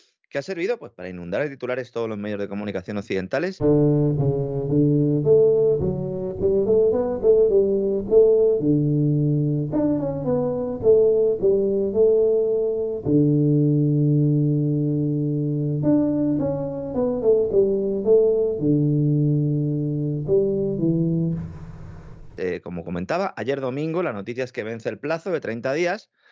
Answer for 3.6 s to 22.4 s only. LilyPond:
\new Staff \with { instrumentName = "tuba" } { \time 4/4 \tempo 4 = 108 d4 cis4 d4 a4 | fis4 g8 a8 b8 a8 g4 | a4 d2 d'8 cis'8 | b4 a4 g4 a4~ |
a4 d2.~ | d2 d'4 cis'4 | b8 a8 g4 a4 d4~ | d2 g4 e4 | }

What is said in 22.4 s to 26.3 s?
Eh, como comentaba, ayer domingo la noticia es que vence el plazo de 30 días